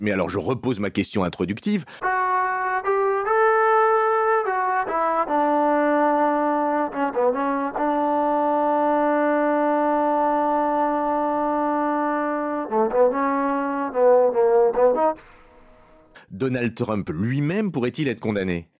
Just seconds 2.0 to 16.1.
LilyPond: \new Staff \with { instrumentName = "trombone" } { \time 4/4 \tempo 4 = 146 fis'2 g'4 a'4~ | a'2 fis'4 e'4 | d'1 | cis'8 b8 cis'4 d'2~ |
d'1~ | d'1~ | d'2 a8 b8 cis'4~ | cis'4 b4 ais4 b8 dis'8 | }